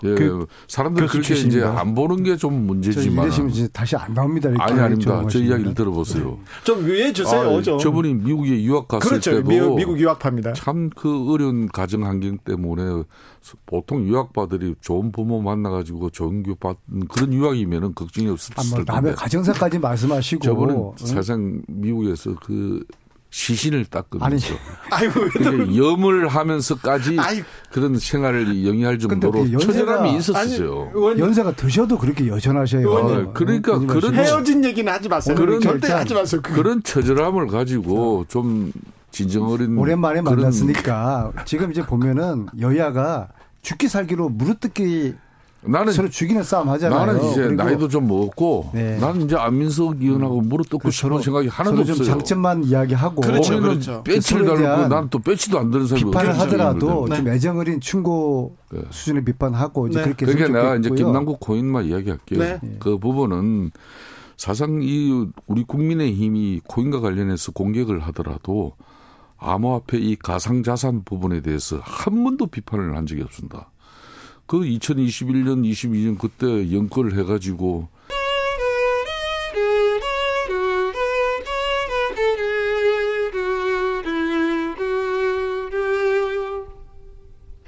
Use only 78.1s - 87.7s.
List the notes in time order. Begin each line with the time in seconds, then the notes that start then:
78.10 C#5
78.58 B4
79.05 D#5
79.53 G#4
80.01 C#5
80.48 F#4
80.93 B4
81.45 C#5
81.88 B4
82.16 A4
82.37 G#4
83.32 F#4
84.04 E4
84.77 F#4
85.70 G4